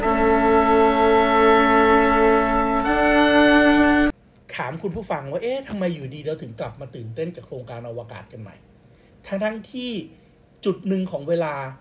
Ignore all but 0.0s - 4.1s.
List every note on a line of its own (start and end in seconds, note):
0.00 2.87 A3
0.00 2.85 C#4
0.00 4.10 A4
0.00 2.83 E5
2.83 4.10 D4
2.83 4.10 F#5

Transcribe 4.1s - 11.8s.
ถามคุณผู้ฟังว่าเอ๊ะทำไมอยู่ดีเราถึงกลับมาตื่นเต้นกับโครงการอวกาศกันใหม่ทั้งทั้งที่จุดหนึ่งของเวลา